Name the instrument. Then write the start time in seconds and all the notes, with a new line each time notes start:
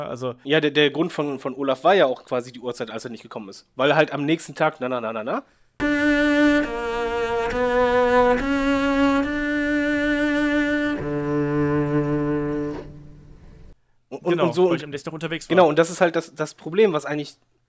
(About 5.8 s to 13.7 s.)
cello
5.80 D4
6.63 A#3
7.51 B3
8.39 C#4
9.23 D4
10.99 D3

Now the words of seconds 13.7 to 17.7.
Und, genau, und so. weil ich am nächsten Tag unterwegs war. Genau, und das ist halt das, das Problem, was eigentlich